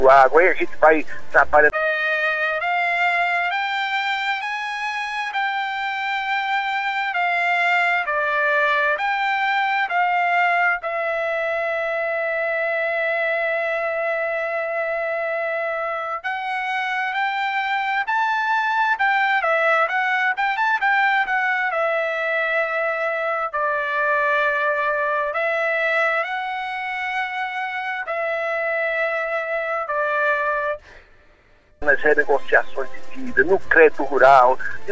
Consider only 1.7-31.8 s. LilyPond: \new Staff \with { instrumentName = "trumpet" } { \time 4/4 \tempo 4 = 66 dis''4 f''4 g''4 gis''4 | g''2 f''4 d''4 | g''4 f''4 e''2~ | e''1 |
fis''4 g''4 a''4 g''8 e''8 | fis''8 g''16 a''16 g''8 fis''8 e''2 | d''2 e''4 fis''4~ | fis''4 e''2 d''4 | }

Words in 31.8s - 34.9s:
nas renegociações de vida, no crédito rural, de